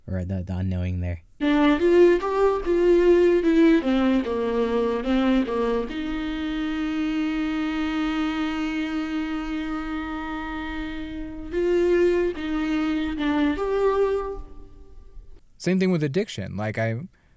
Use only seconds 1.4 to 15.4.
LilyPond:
\new Staff \with { instrumentName = "viola" } { \time 4/4 \tempo 4 = 148 d'4 f'4 g'4 f'4~ | f'4 e'4 c'4 ais4~ | ais4 c'4 ais4 dis'4~ | dis'1~ |
dis'1~ | dis'1~ | dis'4 f'2 dis'4~ | dis'4 d'4 g'2 | }